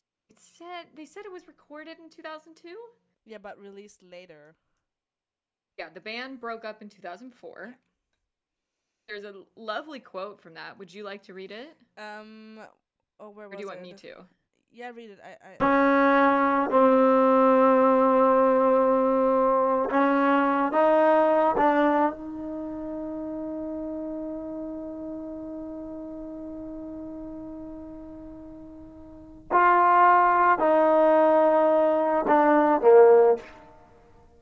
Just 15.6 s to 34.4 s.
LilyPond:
\new Staff \with { instrumentName = "trombone" } { \time 4/4 \tempo 4 = 108 cis'2 c'2~ | c'2.~ c'8. cis'16~ | cis'4~ cis'16 dis'4. d'4 dis'16~ | dis'1~ |
dis'1~ | dis'1~ | dis'4 f'2 dis'4~ | dis'2 d'4 ais4 | }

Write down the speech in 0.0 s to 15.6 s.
It said they said it was recorded in 2002. Yeah, but released later. Yeah, the band broke up in 2004. There's a lovely quote from that. Would you like to read it? Um, oh, where Or was do you want it? me to? Yeah, read it. I, I